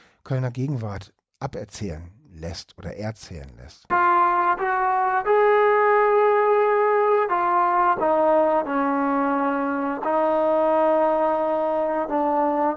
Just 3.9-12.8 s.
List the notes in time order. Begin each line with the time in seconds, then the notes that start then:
3.90 F4
4.58 F#4
5.25 G#4
7.29 F4
7.99 D#4
8.65 C#4
10.04 D#4
12.08 D4